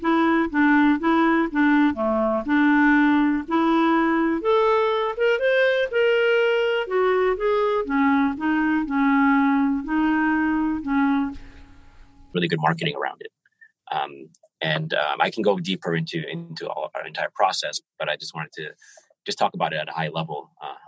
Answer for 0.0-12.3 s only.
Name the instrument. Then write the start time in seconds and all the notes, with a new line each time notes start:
clarinet
0.00 E4
0.50 D4
0.99 E4
1.52 D4
1.94 A3
2.45 D4
3.48 E4
4.41 A4
5.17 A#4
5.39 C5
5.91 A#4
6.87 F#4
7.36 G#4
7.85 C#4
8.37 D#4
8.85 C#4
9.84 D#4
10.82 C#4